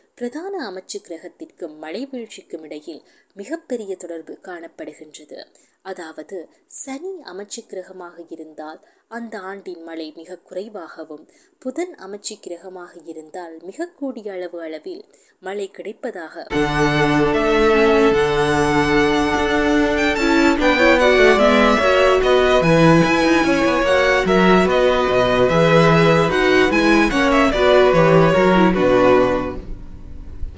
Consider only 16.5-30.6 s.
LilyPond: <<
  \new Staff \with { instrumentName = "violin" } { \time 4/4 \tempo 4 = 147 fis''2 e''2 | fis''1~ | fis''8 g''8 a''4 g''4 fis''4 | e''2 dis''4 gis''4~ |
gis''2 fis''4 e''4 | dis''2 e''2 | fis''4 gis''4 fis''8 e''8 d''4 | cis''2 b'2 | }
  \new Staff \with { instrumentName = "violin" } { \time 4/4 a'1~ | a'1~ | a'2 b'8 cis''8 d''4~ | d''4 cis''4 b'2~ |
b'4 cis''2 ais'4 | b'1~ | b'2 cis''4 b'4~ | b'4 ais'4 fis'2 | }
  \new Staff \with { instrumentName = "viola" } { \time 4/4 d'2. cis'4 | d'1~ | d'4 e'4 d'8 e'8 fis'4 | b4 fis'2 e'4~ |
e'2 fis'2~ | fis'2 gis'2 | fis'4 e'4 cis'4 fis'4 | g'4 fis'8 e'8 d'2 | }
  \new Staff \with { instrumentName = "cello" } { \time 4/4 d2 a2 | d2. d'4~ | d'4 cis'4 b4. a8 | gis4 ais4 b4 e4 |
e'8 dis'8 cis'8 b8 ais4 fis4 | b4 b,4 e2 | dis'4 gis4 ais4 b4 | e4 fis4 b,2 | }
>>